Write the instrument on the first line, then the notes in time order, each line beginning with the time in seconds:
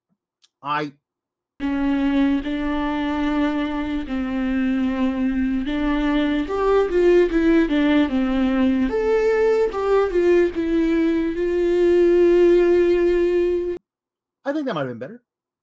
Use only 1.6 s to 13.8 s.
viola
1.60 C#4
2.44 D4
4.07 C4
5.65 D4
6.48 G4
6.89 F4
7.30 E4
7.68 D4
8.08 C4
8.89 A4
9.72 G4
10.10 F4
10.55 E4
11.35 F4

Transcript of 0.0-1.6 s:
I